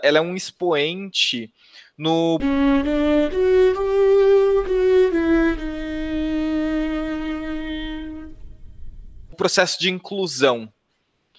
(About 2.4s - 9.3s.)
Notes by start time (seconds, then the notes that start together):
2.40 C#4
2.84 D4
3.32 F#4
3.74 G4
4.66 F#4
5.11 E4
5.57 D#4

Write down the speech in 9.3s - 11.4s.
processo de inclusão.